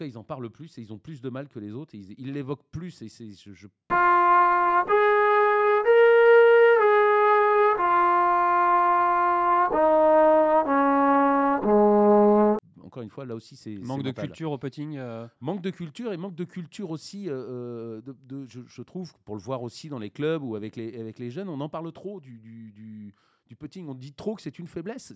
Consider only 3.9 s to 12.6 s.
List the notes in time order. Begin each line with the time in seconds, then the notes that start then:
3.90 F4
4.88 G#4
5.84 A#4
6.79 G#4
7.77 F4
9.72 D#4
10.65 C#4
11.64 G#3